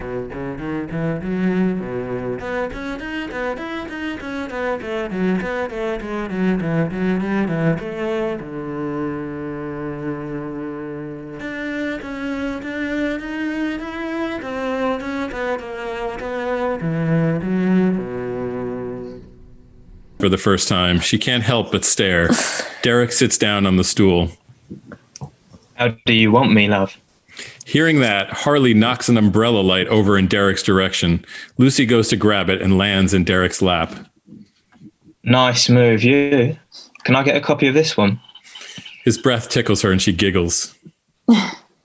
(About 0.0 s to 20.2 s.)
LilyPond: \new Staff \with { instrumentName = "cello" } { \time 4/4 \tempo 4 = 100 b,8 cis8 dis8 e8 fis4 b,4 | b8 cis'8 dis'8 b8 e'8 dis'8 cis'8 b8 | a8 fis8 b8 a8 gis8 fis8 e8 fis8 | g8 e8 a4 d2~ |
d2. d'4 | cis'4 d'4 dis'4 e'4 | c'4 cis'8 b8 ais4 b4 | e4 fis4 b,2 | }